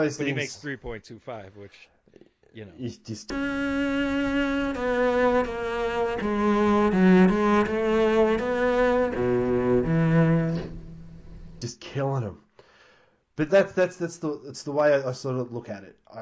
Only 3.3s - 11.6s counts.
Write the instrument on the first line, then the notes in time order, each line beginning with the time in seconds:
cello
3.30 C#4
4.74 B3
5.45 A#3
6.21 G#3
6.92 F#3
7.29 G#3
7.66 A3
8.39 B3
9.15 B2
9.84 E3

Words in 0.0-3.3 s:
those but he things. makes 3.25, which you know. He's just